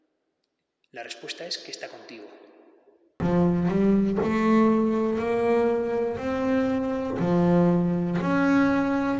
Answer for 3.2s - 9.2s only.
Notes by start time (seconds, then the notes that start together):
3.20 F3
3.68 G3
4.22 A3
5.19 A#3
6.17 C4
7.19 F3
8.21 C#4